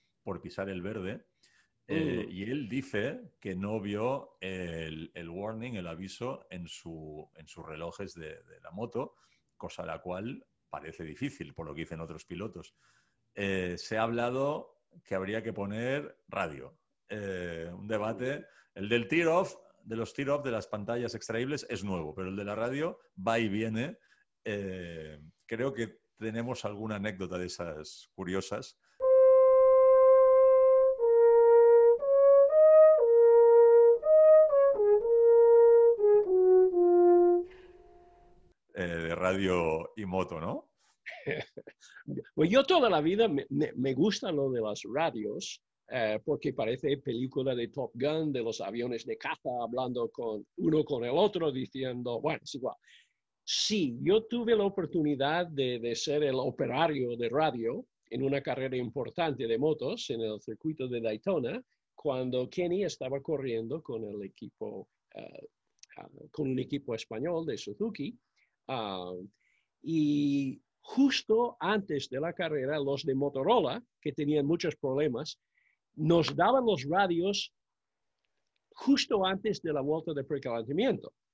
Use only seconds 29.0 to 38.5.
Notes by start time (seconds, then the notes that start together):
29.00 C5
30.98 A#4
31.99 C#5
32.49 D#5
32.98 A#4
34.02 D#5
34.49 C#5
34.75 G#4
35.00 A#4
35.98 G#4
36.26 F#4
36.71 F4